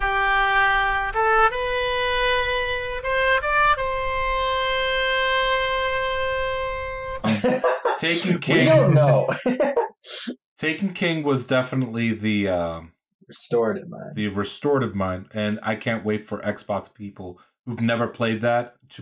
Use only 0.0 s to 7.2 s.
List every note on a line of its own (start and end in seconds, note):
0.00 1.13 G4
1.14 1.50 A4
1.50 3.02 B4
3.03 3.41 C5
3.41 3.76 D5
3.76 7.18 C5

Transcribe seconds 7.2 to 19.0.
Um, Taken we King. don't know. Taken King was definitely the um Restored in mind. the restorative mind, and I can't wait for Xbox people who've never played that to